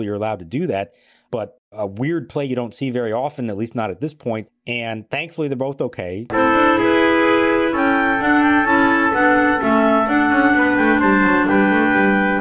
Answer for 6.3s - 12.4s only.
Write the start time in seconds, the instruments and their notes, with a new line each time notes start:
6.30 double bass C4, clarinet E4 C5, trumpet A4
6.54 double bass D4
6.77 double bass E4, trumpet G#4, clarinet B4
7.72 double bass C#4, trumpet A4, clarinet G5
8.20 double bass D4, clarinet D4 F#5
8.42 clarinet G5
8.65 double bass C#4, clarinet E4 A5
9.13 double bass B3, clarinet D4 F#5
9.57 double bass A3, clarinet C#4 E5
10.07 double bass D4, clarinet D4 F#5
10.30 double bass C#4
10.54 double bass B3, trumpet B4
10.76 double bass A3, clarinet G5
11.00 double bass G3, trumpet C5, clarinet A5
11.23 double bass F#3
11.47 double bass G3, trumpet B4, clarinet G5
11.70 double bass A3
11.92 double bass G3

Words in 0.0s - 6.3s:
You're allowed to do that. But a weird play you don't see very often, at least not at this point. And thankfully, they're both okay.